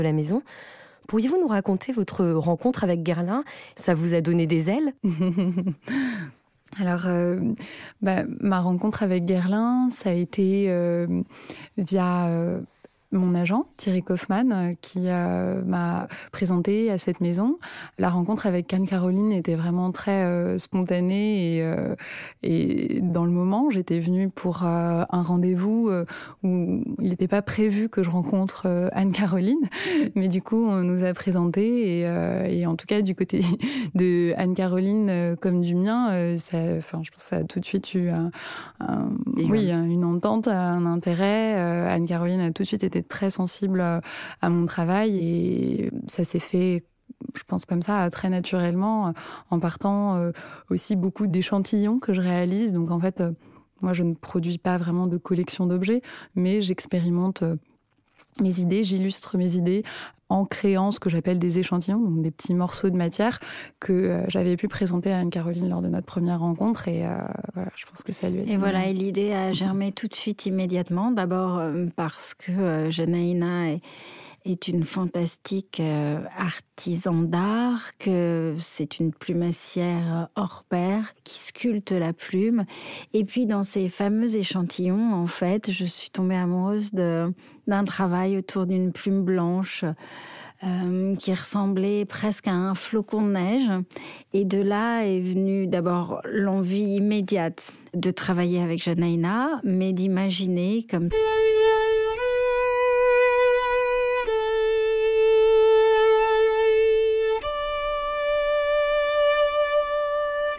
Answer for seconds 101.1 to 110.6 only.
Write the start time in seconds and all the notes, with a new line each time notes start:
101.11 A4
102.16 B4
104.26 A4
107.42 D5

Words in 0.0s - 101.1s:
la maison. Pourriez-vous nous raconter votre rencontre avec Guerlain? Ça vous a donné des ailes? Alors, euh, bah, ma rencontre avec Guerlain, ça a été via mon agent, Thierry Kaufmann, euh, qui euh, m'a présenté à cette maison. La rencontre avec Anne-Caroline était vraiment très euh, spontanée et, et dans le moment, j'étais venue pour un rendez-vous où il n'était pas prévu que je rencontre Anne-Caroline, mais du coup, on nous a présenté et, et en tout cas, du côté de Anne-Caroline comme du mien, ça, enfin, je pense que ça a tout de suite eu un, oui, une entente, un intérêt. Anne-Caroline a tout de suite été très sensible à mon travail et ça s'est fait je pense comme ça très naturellement en partant euh, aussi beaucoup d'échantillons que je réalise. Donc en fait euh, moi je ne produis pas vraiment de collection d'objets mais j'expérimente euh, mes idées, j'illustre mes idées en créant ce que j'appelle des échantillons, donc des petits morceaux de matière que j'avais pu présenter à Anne-Caroline lors de notre première rencontre. Et voilà, je pense que ça lui a Et voilà, et l'idée a germé tout de suite immédiatement, d'abord parce que Janaïna est est une fantastique euh, artisan d'art, que c'est une plumassière hors pair qui sculpte la plume. Et puis dans ces fameux échantillons, en fait, je suis tombée amoureuse d'un travail autour d'une plume blanche euh, qui ressemblait presque à un flocon de neige. Et de là est venue d'abord l'envie immédiate de travailler avec Janaïna, mais d'imaginer comme